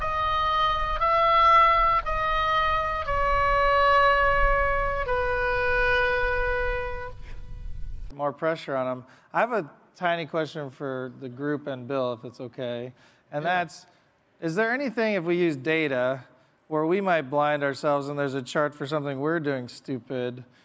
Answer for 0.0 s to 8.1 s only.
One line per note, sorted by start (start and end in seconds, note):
0.00 0.99 D#5
0.99 2.01 E5
2.05 3.06 D#5
3.06 5.06 C#5
5.06 7.10 B4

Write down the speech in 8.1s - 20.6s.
more pressure on him. I have a tiny question for the group and Bill, if it's okay, and that's: Is there anything if we use data where we might blind ourselves and there's a chart for something we're doing stupid